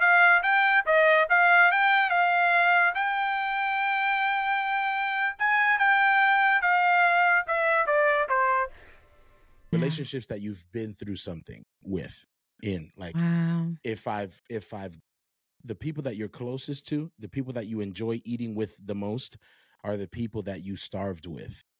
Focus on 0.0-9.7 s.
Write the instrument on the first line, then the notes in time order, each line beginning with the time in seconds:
trumpet
0.00 F5
0.42 G5
0.85 D#5
1.29 F5
1.71 G5
2.10 F5
2.94 G5
5.38 G#5
5.78 G5
6.61 F5
7.47 E5
7.86 D5
8.28 C5